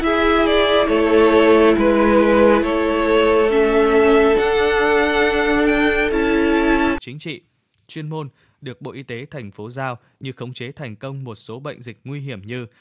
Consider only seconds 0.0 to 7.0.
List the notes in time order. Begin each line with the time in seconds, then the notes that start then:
0.00 E4 G#4 E5
0.46 D5
0.87 A3 A4 C#5
1.77 G#3 B4
2.62 A3 A4 C#5
3.49 C#4 E5
4.34 D4 F#5
5.66 G5
6.11 C#4 E4 A5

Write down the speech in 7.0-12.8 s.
chính trị, chuyên môn được Bộ Y tế thành phố giao như khống chế thành công một số bệnh dịch nguy hiểm như